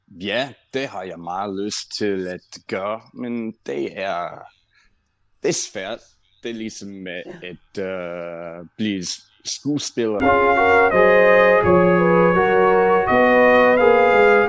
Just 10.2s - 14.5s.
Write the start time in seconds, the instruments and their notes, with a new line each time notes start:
10.20 tuba C#4, trombone F4, horn G#4, trumpet F5
10.55 trombone F#4, horn A#4
10.90 tuba F#3, trombone G#4, horn C5, trumpet D#5
11.63 tuba F3, trumpet C#5, horn C#5
11.99 horn B4
12.34 tuba F#3, trombone F#4, horn A#4
13.06 tuba B3, horn B4, trumpet D#5
13.76 tuba A#3, trombone G#4, trumpet F5
14.11 tuba G#3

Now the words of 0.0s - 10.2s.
ja, det har jeg meget lyst til at gøre, men det er, det er svært. Det er ligesom med at uh, blive skuespiller